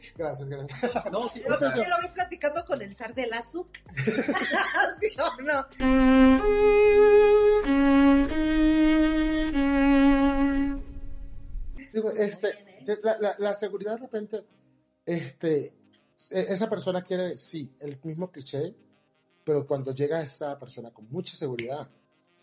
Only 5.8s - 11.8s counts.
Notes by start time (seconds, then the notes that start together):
5.80 C4
6.39 G#4
7.64 C#4
8.30 D#4
9.52 C#4